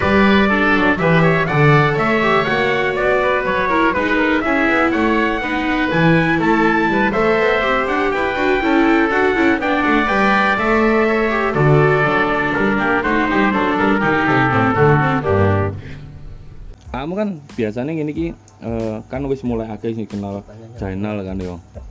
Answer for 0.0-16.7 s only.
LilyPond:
<<
  \new Staff \with { instrumentName = "trumpet" } { \time 4/4 \tempo 4 = 122 d''2 e''4 fis''4 | e''4 fis''4 d''4 cis''4 | b'4 e''4 fis''2 | gis''4 a''4. e''4. |
fis''8 g''2 fis''4 g''8 | fis''8 g''4 e''2 d''8~ | d''4. ais'4 c''4. | ais'4 a'2 g'4 | }
  \new Staff \with { instrumentName = "oboe" } { \time 4/4 b'4 a'4 b'8 cis''8 d''4 | cis''2~ cis''8 b'4 ais'8 | b'8 ais'8 gis'4 cis''4 b'4~ | b'4 a'4 b'8 c''4.~ |
c''8 b'4 a'2 d''8~ | d''2~ d''8 cis''4 a'8~ | a'2 g'8 fis'8 g'8 a'8~ | a'8 g'4. fis'4 d'4 | }
  \new Staff \with { instrumentName = "viola" } { \time 4/4 g'4 d'4 g'4 a'4~ | a'8 g'8 fis'2~ fis'8 e'8 | dis'4 e'2 dis'4 | e'2~ e'8 a'4 g'8~ |
g'4 fis'8 e'4 fis'8 e'8 d'8~ | d'8 b'4 a'4. g'8 fis'8~ | fis'8 d'2 dis'4 d'8~ | d'8 dis'4 c'8 a8 c'8 ais4 | }
  \new Staff \with { instrumentName = "double bass" } { \time 4/4 g4. fis8 e4 d4 | a4 ais4 b4 fis4 | gis4 cis'8 b8 a4 b4 | e4 a4 g8 a8 b8 c'8 |
d'8 e'8 d'8 cis'4 d'8 cis'8 b8 | a8 g4 a2 d8~ | d8 fis4 g8 ais8 a8 g8 fis8 | g8 dis8 c8 a,8 d4 g,4 | }
>>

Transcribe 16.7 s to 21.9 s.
Kamu kan biasanya gini ki eh, kan wis mulai akeh sing kenal Jainal kan yo.